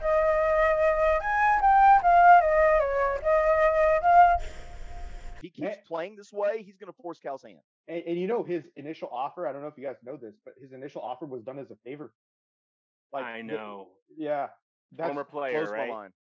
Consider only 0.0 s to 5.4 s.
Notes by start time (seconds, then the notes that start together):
0.00 D#5
1.20 G#5
1.61 G5
2.02 F5
2.41 D#5
2.79 C#5
3.22 D#5
4.01 F5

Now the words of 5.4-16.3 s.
he keeps Yeah. playing this way, he's going to force Cal's hand. And, and you know his initial offer. I don't know if you guys know this, but his initial offer was done as a favor. Like, I the- know. yeah, that's Former player, Blows right? my mind.